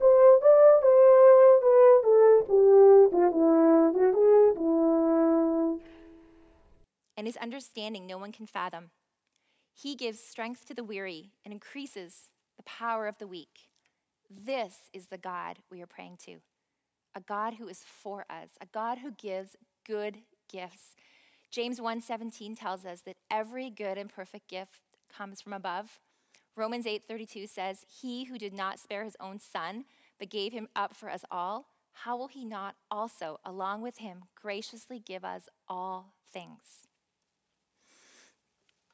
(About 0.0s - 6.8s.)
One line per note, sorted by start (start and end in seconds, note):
0.00 0.41 C5
0.41 0.82 D5
0.82 1.61 C5
1.61 2.03 B4
2.03 2.45 A4
2.48 3.11 G4
3.12 3.31 F4
3.31 3.93 E4
3.93 4.13 F#4
4.13 4.55 G#4
4.55 5.80 E4